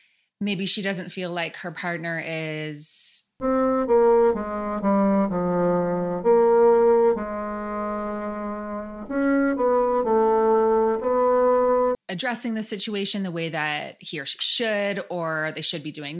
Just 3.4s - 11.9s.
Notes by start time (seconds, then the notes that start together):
3.40 C4
3.86 A#3
4.34 G#3
4.81 G3
5.29 F3
6.23 A#3
7.15 G#3
9.08 C#4
9.56 B3
10.04 A3
11.00 B3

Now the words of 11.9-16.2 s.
addressing the situation the way that he or she should, or they should be doing